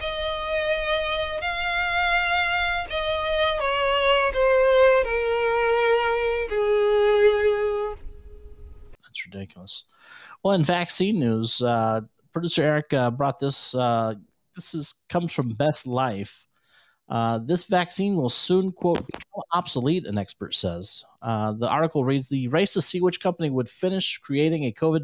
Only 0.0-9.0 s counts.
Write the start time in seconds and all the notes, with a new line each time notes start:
0.00 D#5
1.41 F5
2.89 D#5
3.59 C#5
4.33 C5
5.03 A#4
6.49 G#4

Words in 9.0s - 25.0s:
That's ridiculous. Well, in vaccine news, uh, producer Eric uh, brought this. Uh, this is comes from Best Life. Uh, this vaccine will soon quote become obsolete. An expert says. Uh, the article reads: The race to see which company would finish creating a COVID